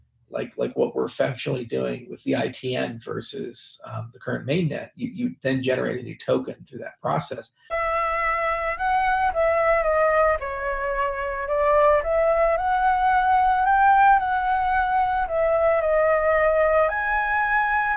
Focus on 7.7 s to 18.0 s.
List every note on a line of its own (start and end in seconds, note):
7.70 8.77 E5
8.77 9.31 F#5
9.33 9.83 E5
9.83 10.37 D#5
10.40 11.48 C#5
11.48 12.02 D5
12.03 12.57 E5
12.57 13.65 F#5
13.65 14.19 G5
14.19 15.27 F#5
15.27 15.81 E5
15.81 16.88 D#5
16.88 17.96 G#5